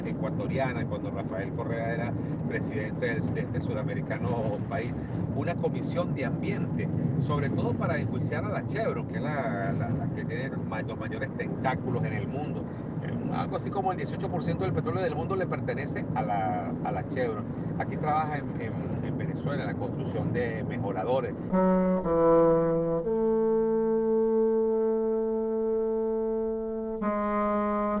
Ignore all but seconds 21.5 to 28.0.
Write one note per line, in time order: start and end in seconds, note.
21.50 22.00 F#3
22.02 23.02 E3
23.02 27.00 A3
27.00 28.00 G#3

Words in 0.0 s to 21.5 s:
ecuatoriana cuando Rafael Correa era presidente del sudeste suramericano país, una comisión de ambiente, sobre todo para enjuiciar a la Chevron, que es la, que tiene los mayores tentáculos en el mundo. Algo así como el 18% del petróleo del mundo le pertenece a la, a la Chevron. Aquí trabaja en, en, Venezuela en la construcción de mejoradores